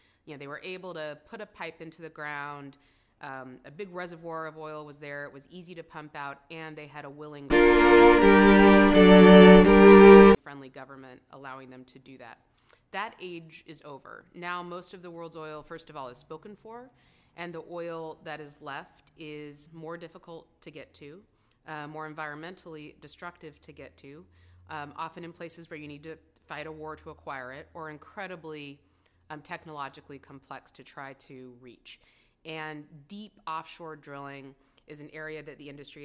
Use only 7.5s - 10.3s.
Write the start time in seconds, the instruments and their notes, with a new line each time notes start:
7.50 cello A#3, viola D4, violin F4 A#4
8.20 cello G3, violin G4
8.93 cello F#3, violin A4 D5
9.64 cello G3, violin G4 A#4